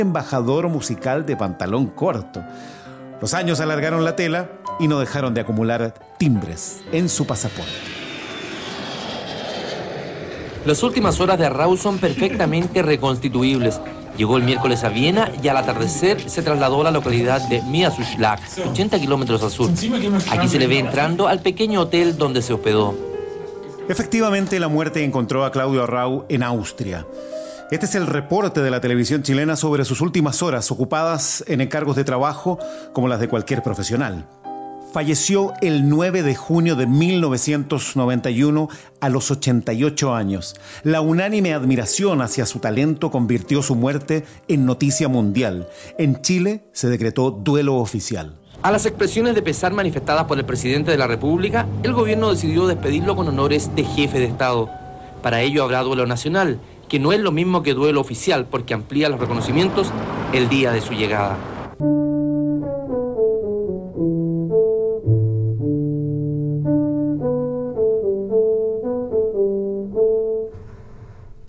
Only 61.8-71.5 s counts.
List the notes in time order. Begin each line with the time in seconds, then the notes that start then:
61.80 D4
62.62 C#4
62.89 B3
63.15 A3
63.42 G#3
63.66 F#3
63.97 E3
64.49 A3
65.05 A2
65.59 D3
66.64 D4
67.21 B3
67.75 A3
68.02 G3
68.29 A3
68.83 B3
69.11 A3
69.33 G3
69.94 A3